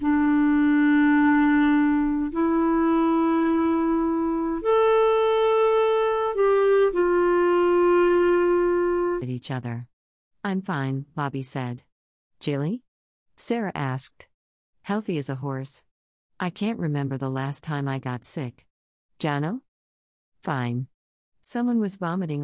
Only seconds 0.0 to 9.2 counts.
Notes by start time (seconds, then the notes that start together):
0.00 D4
2.31 E4
4.62 A4
6.34 G4
6.92 F4